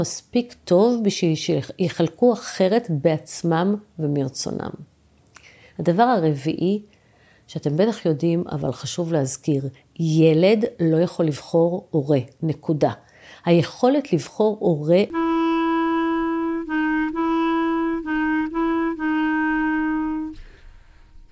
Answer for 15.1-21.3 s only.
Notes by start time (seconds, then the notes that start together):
15.10 E4
16.65 D#4
17.12 E4
18.02 D#4
18.50 E4
18.96 D#4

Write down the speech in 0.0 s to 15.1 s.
מספיק טוב בשביל שיחלקו אחרת בעצמם ומרצונם. הדבר הרביעי, שאתם בטח יודעים, אבל חשוב להזכיר, ילד לא יכול לבחור הורה, נקודה. היכולת לבחור הורה